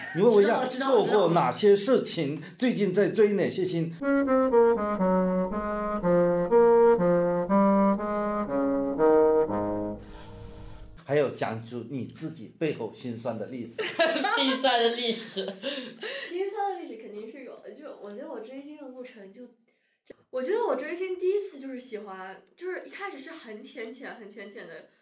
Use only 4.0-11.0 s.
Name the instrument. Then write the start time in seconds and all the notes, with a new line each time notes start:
bassoon
4.00 C#4
4.25 C4
4.50 A#3
4.75 G#3
4.98 F#3
5.51 G#3
6.02 F3
6.49 A#3
6.97 F3
7.48 G3
7.96 G#3
8.46 C#3
8.97 D#3
9.47 G#2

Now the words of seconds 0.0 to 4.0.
你问我一下做过哪些事情？最近在追哪些星？